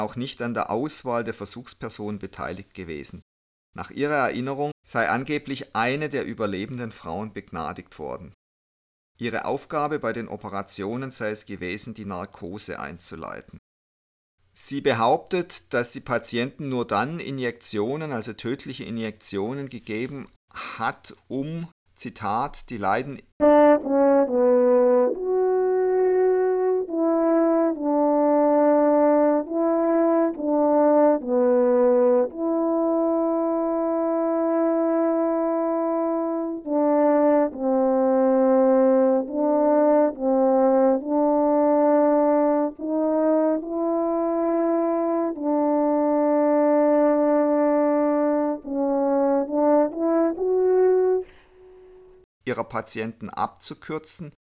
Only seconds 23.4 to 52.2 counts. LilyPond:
\new Staff \with { instrumentName = "horn" } { \time 4/4 \tempo 4 = 69 d'8 cis'8 b4 fis'2 | e'4 d'2 e'4 | d'4 b4~ b16 e'4.~ e'16~ | e'2.~ e'16 d'8.~ |
d'16 c'2 d'4 c'8.~ | c'16 d'2 dis'4 e'8.~ | e'4~ e'16 d'2~ d'8.~ | d'4 cis'4 d'8 e'8 fis'4 | }